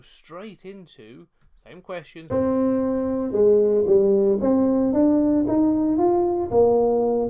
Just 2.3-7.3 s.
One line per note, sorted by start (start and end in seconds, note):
2.30 3.32 C4
3.32 3.84 G#3
3.86 4.39 G3
4.41 4.93 C4
4.93 5.45 D4
5.47 5.97 D#4
5.97 6.50 F4
6.50 7.29 A#3